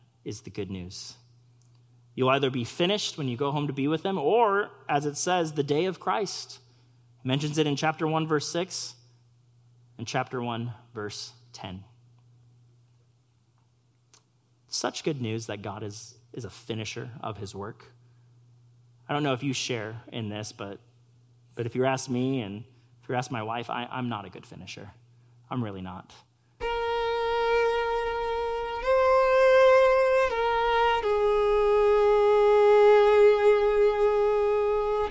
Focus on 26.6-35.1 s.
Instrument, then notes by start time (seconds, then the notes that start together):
violin
26.61 A#4
28.82 C5
30.30 A#4
31.02 G#4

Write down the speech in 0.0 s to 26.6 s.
is the good news. You'll either be finished when you go home to be with them, or, as it says, the day of Christ. It mentions it in chapter 1, verse 6, and chapter 1, verse 10. Such good news that God is, is a finisher of his work. I don't know if you share in this, but, but if you ask me and you ask my wife, I, I'm not a good finisher. I'm really not.